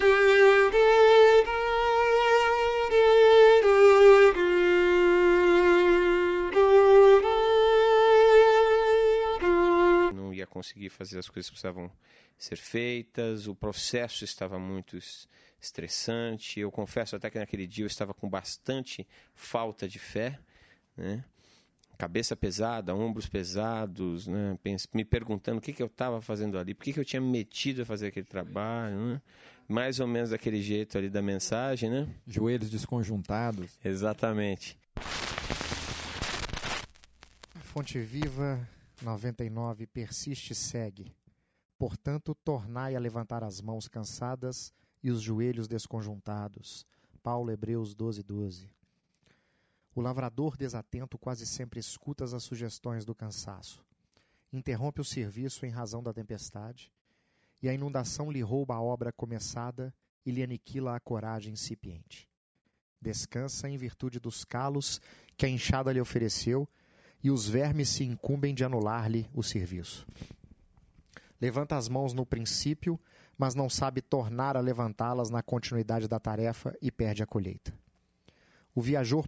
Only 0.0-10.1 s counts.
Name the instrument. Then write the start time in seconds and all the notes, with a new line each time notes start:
violin
0.00 G4
0.72 A4
1.45 A#4
2.90 A4
3.62 G4
4.34 F4
6.53 G4
7.22 A4
9.41 F4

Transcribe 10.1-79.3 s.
não ia conseguir fazer as coisas que precisavam ser feitas, o processo estava muito estressante. Eu confesso até que naquele dia eu estava com bastante falta de fé, né? Cabeça pesada, ombros pesados, né? me perguntando o que, que eu estava fazendo ali, por que, que eu tinha me metido a fazer aquele trabalho, né? mais ou menos daquele jeito ali da mensagem, né? Joelhos desconjuntados. Exatamente. Fonte Viva 99 persiste e segue. Portanto, tornai a levantar as mãos cansadas e os joelhos desconjuntados. Paulo Hebreus 12, 12. O lavrador desatento quase sempre escuta as sugestões do cansaço. Interrompe o serviço em razão da tempestade, e a inundação lhe rouba a obra começada e lhe aniquila a coragem incipiente. Descansa em virtude dos calos que a enxada lhe ofereceu, e os vermes se incumbem de anular-lhe o serviço. Levanta as mãos no princípio, mas não sabe tornar a levantá-las na continuidade da tarefa e perde a colheita. O viajor,